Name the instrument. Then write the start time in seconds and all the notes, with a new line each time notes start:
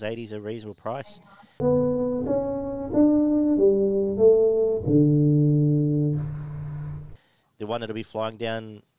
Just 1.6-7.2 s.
tuba
1.60 B3
2.26 C#4
2.93 D4
3.57 G3
4.17 A3
4.86 D3